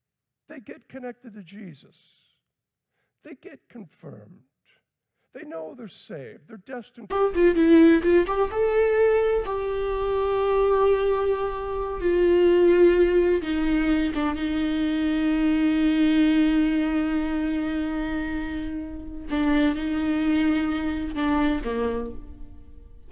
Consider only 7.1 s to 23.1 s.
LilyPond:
\new Staff \with { instrumentName = "viola" } { \time 4/4 \tempo 4 = 128 g'8 f'8 e'4 f'8 g'8 a'4~ | a'4 g'2.~ | g'2~ g'8 f'4.~ | f'4. dis'4. d'8 dis'8~ |
dis'1~ | dis'1~ | dis'2 d'4 dis'4~ | dis'2 d'4 ais4 | }